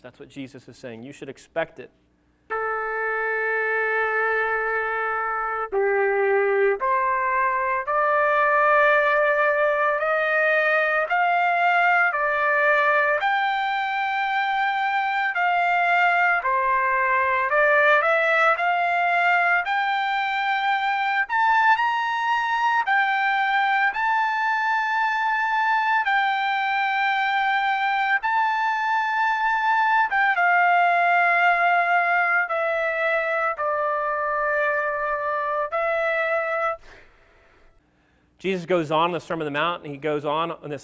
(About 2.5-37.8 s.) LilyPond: \new Staff \with { instrumentName = "trumpet" } { \time 4/4 \tempo 4 = 56 a'2. g'4 | c''4 d''2 dis''4 | f''4 d''4 g''2 | f''4 c''4 d''8 e''8 f''4 |
g''4. a''8 ais''4 g''4 | a''2 g''2 | a''4.~ a''16 g''16 f''2 | e''4 d''2 e''4 | }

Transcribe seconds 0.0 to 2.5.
That's what Jesus is saying. You should expect it.